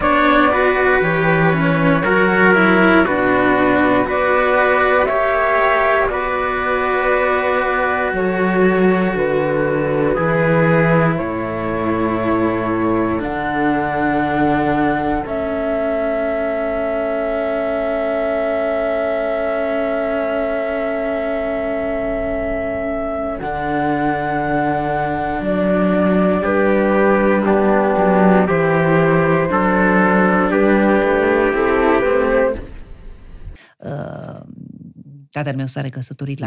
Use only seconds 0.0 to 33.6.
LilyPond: <<
  \new Staff \with { instrumentName = "flute" } { \time 4/4 \tempo 4 = 59 d''4 cis''2 b'4 | d''4 e''4 d''2 | cis''4 b'2 cis''4~ | cis''4 fis''2 e''4~ |
e''1~ | e''2. fis''4~ | fis''4 d''4 b'4 g'4 | c''2 b'4 a'8 b'16 c''16 | }
  \new Staff \with { instrumentName = "trumpet" } { \time 4/4 cis''8 b'4. ais'4 fis'4 | b'4 cis''4 b'2 | a'2 gis'4 a'4~ | a'1~ |
a'1~ | a'1~ | a'2 g'4 d'4 | g'4 a'4 g'2 | }
  \new Staff \with { instrumentName = "cello" } { \time 4/4 d'8 fis'8 g'8 cis'8 fis'8 e'8 d'4 | fis'4 g'4 fis'2~ | fis'2 e'2~ | e'4 d'2 cis'4~ |
cis'1~ | cis'2. d'4~ | d'2. b4 | e'4 d'2 e'8 c'8 | }
  \new Staff \with { instrumentName = "cello" } { \time 4/4 b4 e4 fis4 b,4 | b4 ais4 b2 | fis4 d4 e4 a,4~ | a,4 d2 a4~ |
a1~ | a2. d4~ | d4 fis4 g4. fis8 | e4 fis4 g8 a8 c'8 a8 | }
>>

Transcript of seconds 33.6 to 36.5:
Uh, Tatăl meu s-a recăsătorit Mm.